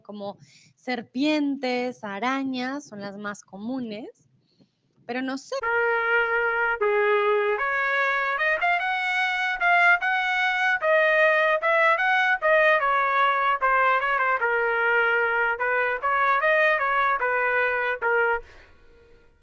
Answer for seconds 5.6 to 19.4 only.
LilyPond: \new Staff \with { instrumentName = "trumpet" } { \time 4/4 \tempo 4 = 150 ais'2. gis'4~ | gis'4 cis''2 dis''8 f''8 | fis''2 f''4 fis''4~ | fis''4 dis''2 e''4 |
fis''4 dis''4 cis''2 | c''4 cis''8 c''8 ais'2~ | ais'4 b'4 cis''4 dis''4 | cis''4 b'2 ais'4 | }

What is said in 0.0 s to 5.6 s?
como serpientes, arañas, son las más comunes. Pero no sé,